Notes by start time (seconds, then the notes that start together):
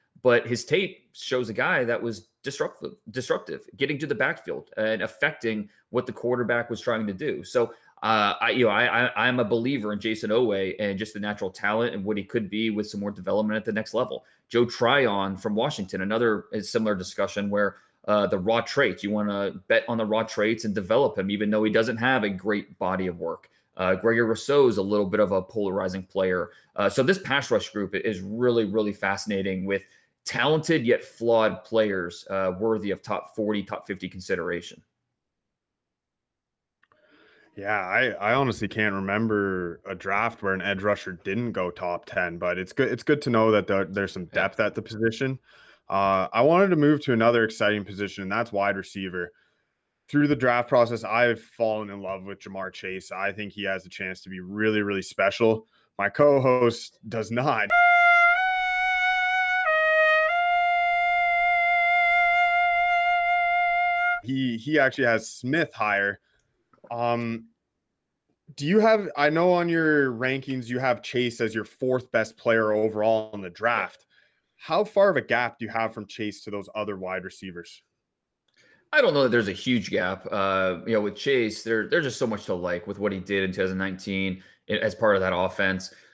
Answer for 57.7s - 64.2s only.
57.70 F5
58.35 F#5
59.65 D#5
60.28 F5